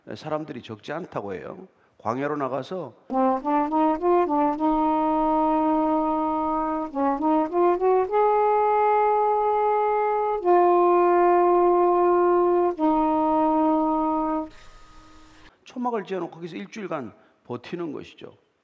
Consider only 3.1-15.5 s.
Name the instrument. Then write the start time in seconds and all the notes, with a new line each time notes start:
saxophone
3.10 C4
3.41 D4
3.68 D#4
3.98 F4
4.26 D4
4.55 D#4
6.90 C#4
7.19 D#4
7.49 F4
7.77 F#4
8.08 G#4
10.40 F4
12.74 D#4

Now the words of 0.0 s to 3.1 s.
사람들이 적지 않다고 해요. 광야로 나가서